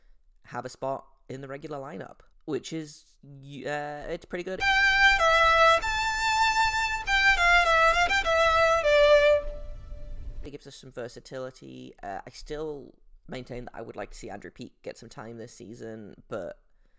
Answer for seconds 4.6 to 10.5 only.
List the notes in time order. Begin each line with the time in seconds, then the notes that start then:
4.60 G5
5.18 E5
5.81 A5
7.07 G5
7.37 F5
7.65 E5
7.93 F5
8.08 G5
8.24 E5
8.83 D5